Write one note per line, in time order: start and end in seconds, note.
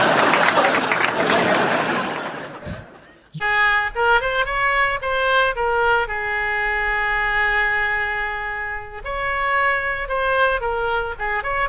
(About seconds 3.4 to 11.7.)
3.40 3.90 G#4
3.95 4.20 A#4
4.20 4.45 C5
4.45 4.99 C#5
5.01 5.55 C5
5.55 6.07 A#4
6.07 9.02 G#4
9.04 10.08 C#5
10.08 10.61 C5
10.61 11.14 A#4
11.18 11.43 G#4
11.43 11.69 C#5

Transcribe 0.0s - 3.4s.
你！